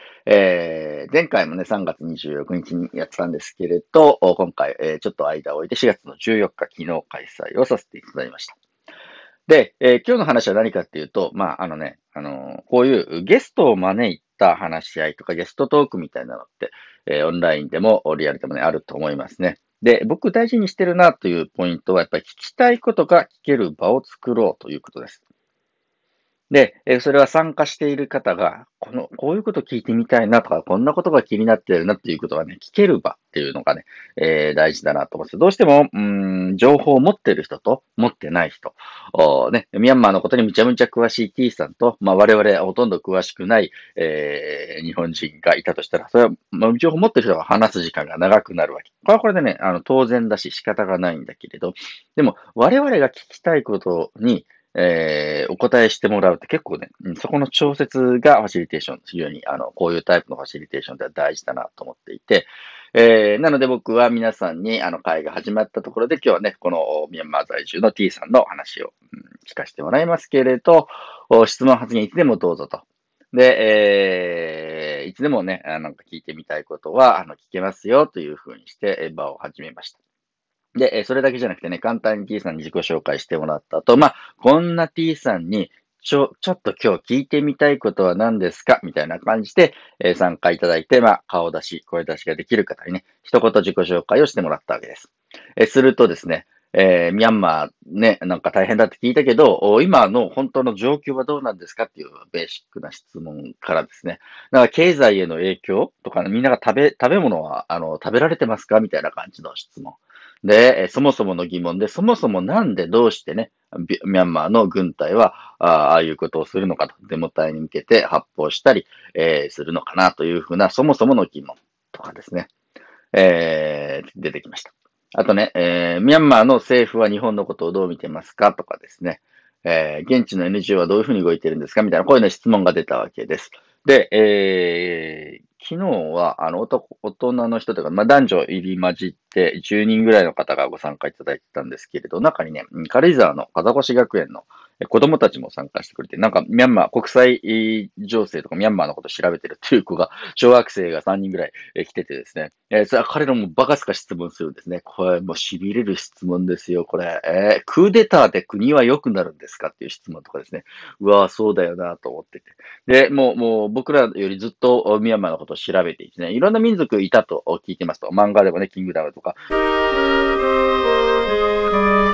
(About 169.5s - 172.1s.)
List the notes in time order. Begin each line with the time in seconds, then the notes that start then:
169.50 D#4 G4 A#4 D#5
169.91 C#4
170.37 C4 C5
170.82 A#3
171.25 G#3 G#4
171.71 G3 D5